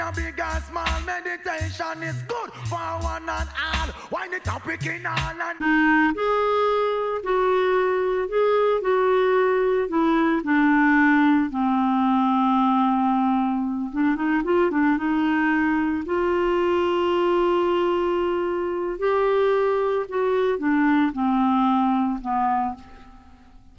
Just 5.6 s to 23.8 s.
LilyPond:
\new Staff \with { instrumentName = "clarinet" } { \time 4/4 \tempo 4 = 112 dis'4 gis'2 fis'4~ | fis'4 gis'4 fis'2 | e'4 d'2 c'4~ | c'2.~ c'8 d'8 |
dis'8 f'8 d'8 dis'2 f'8~ | f'1~ | f'4 g'2 fis'4 | d'4 c'2 b4 | }